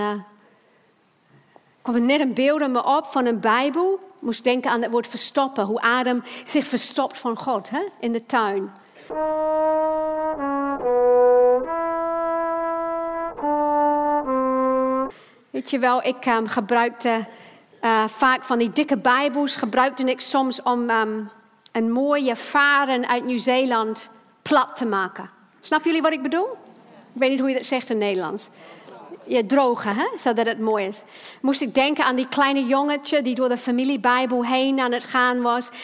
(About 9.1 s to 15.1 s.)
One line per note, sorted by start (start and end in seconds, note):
9.10 10.36 D#4
10.36 10.79 C#4
10.81 11.63 B3
11.63 13.35 E4
13.41 14.24 D4
14.24 15.09 C4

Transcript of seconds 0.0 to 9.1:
Uh, kwam net een beeld in me op van een Bijbel. Ik moest denken aan het woord verstoppen. Hoe Adam zich verstopt van God hè, in de tuin.